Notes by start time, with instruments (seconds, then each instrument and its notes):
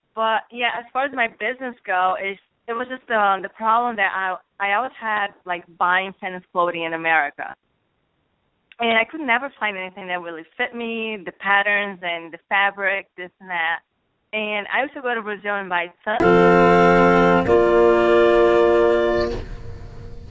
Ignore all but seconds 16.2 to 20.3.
16.20 tuba F3, cello C4, clarinet A4 F5
17.45 tuba A#3, cello A#3, clarinet F4 D5